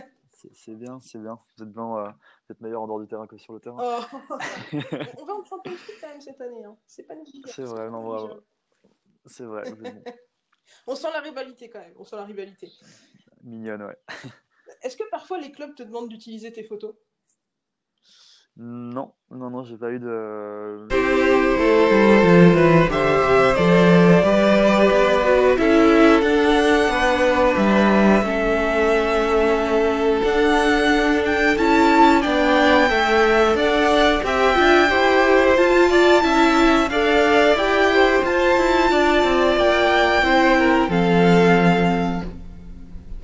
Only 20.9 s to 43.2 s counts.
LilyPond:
<<
  \new Staff \with { instrumentName = "violin" } { \time 4/4 \tempo 4 = 90 c''2. e''4 | d''2. e''4 | fis''2 e''2~ | e''2 fis''4. g''8 |
a''4 g''2 fis''4 | g''2 a''2 | f''4 g''4 a''2 | g''2 f''2 | }
  \new Staff \with { instrumentName = "violin" } { \time 4/4 g'4 a'4. b'8 c''4~ | c''4 b'2 a'4~ | a'4 b'2 a'4~ | a'1~ |
a'4 d''4 e''4 d''4 | e''4 c''4. d''8 e''4 | d''4. c''4. d''4~ | d''4 c''8 ais'8 a'2 | }
  \new Staff \with { instrumentName = "viola" } { \time 4/4 e'2 f'4 g'4 | a'4 g'4. fis'8 e'4 | d'2. cis'4~ | cis'2 d'2 |
e'4 d'4 a'2 | g'8 f'8 g'4 f'4 e'4 | a'4 g'4 f'2~ | f'4 e'4 c'2 | }
  \new Staff \with { instrumentName = "cello" } { \time 4/4 c'4 a8 g8 f8 e8 d8 c8 | f4 g4 b4 cis'4 | d'4 b4 g4 a4~ | a2 d'2 |
cis'4 b4 a4 d'4 | c'8 d'8 e'4 f'4 cis'4 | d'4 e'4 f'8 e'8 d'8 c'8 | ais4 c'4 f2 | }
>>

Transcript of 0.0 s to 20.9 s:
c'est bien, c'est bien. Vous êtes bien, euh, vous êtes meilleur en dehors du terrain que sur le terrain. Oh. on va en prendre plus quand même cette année. Hein. C'est pas négligeable. C'est vrai, non, bravo. C'est vrai. on sent la rivalité quand même. On sent la rivalité. Mignonne, ouais. Est-ce que parfois les clubs te demandent d'utiliser tes photos? Non, non, non, j'ai pas eu de.